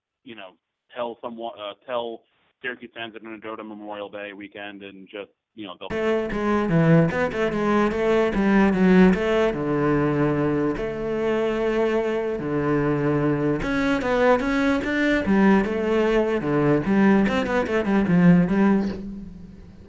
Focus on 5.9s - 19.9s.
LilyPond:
\new Staff \with { instrumentName = "cello" } { \time 4/4 \tempo 4 = 148 a4 gis4 e4 b8 a8 | gis4 a4 g4 fis4 | a4 d2. | a1 |
d2. cis'4 | b4 cis'4 d'4 g4 | a2 d4 g4 | c'8 b8 a8 g8 f4 g4 | }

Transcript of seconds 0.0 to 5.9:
you know, tell someone, uh, tell Syracuse fans that going to go to Memorial Day weekend and just, you know, they'll